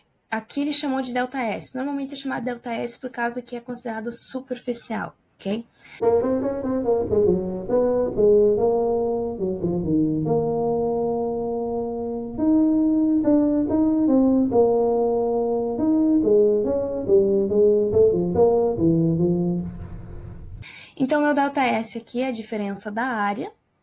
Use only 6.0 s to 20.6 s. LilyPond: \new Staff \with { instrumentName = "tuba" } { \time 4/4 \tempo 4 = 141 ais8 c'8 cis'8 c'8 ais8 gis8 fis4 | b4 gis4 ais2 | fis8 f8 dis4 ais2~ | ais2. dis'4~ |
dis'4 d'4 dis'4 c'4 | ais2. dis'4 | gis4 cis'4 g4 gis4 | a8 f8 ais4 e4 f4 | }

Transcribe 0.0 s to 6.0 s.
aqui ele chamou de delta S. Normalmente é chamado delta S por causa que é considerado superficial, ok?